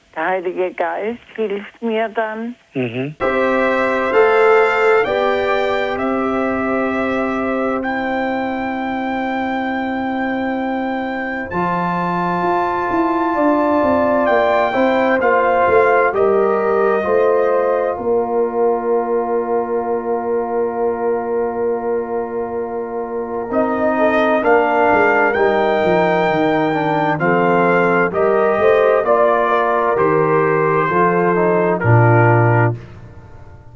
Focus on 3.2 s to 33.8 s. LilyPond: <<
  \new Staff \with { instrumentName = "trumpet" } { \time 4/4 \tempo 4 = 65 e''4 f''4 g''4 e''4~ | e''4 g''2.~ | g''4 a''2. | g''4 f''4 dis''2 |
d''1~ | d''2 dis''4 f''4 | g''2 f''4 dis''4 | d''4 c''2 ais'4 | }
  \new Staff \with { instrumentName = "horn" } { \time 4/4 c''2 d''4 c''4~ | c''1~ | c''2. d''4~ | d''8 c''4. ais'4 c''4 |
ais'1~ | ais'2~ ais'8 a'8 ais'4~ | ais'2 a'4 ais'8 c''8 | d''8 ais'4. a'4 f'4 | }
  \new Staff \with { instrumentName = "trombone" } { \time 4/4 g'4 a'4 g'2~ | g'4 e'2.~ | e'4 f'2.~ | f'8 e'8 f'4 g'4 f'4~ |
f'1~ | f'2 dis'4 d'4 | dis'4. d'8 c'4 g'4 | f'4 g'4 f'8 dis'8 d'4 | }
  \new Staff \with { instrumentName = "tuba" } { \time 4/4 c'4 a4 b4 c'4~ | c'1~ | c'4 f4 f'8 e'8 d'8 c'8 | ais8 c'8 ais8 a8 g4 a4 |
ais1~ | ais2 c'4 ais8 gis8 | g8 f8 dis4 f4 g8 a8 | ais4 dis4 f4 ais,4 | }
>>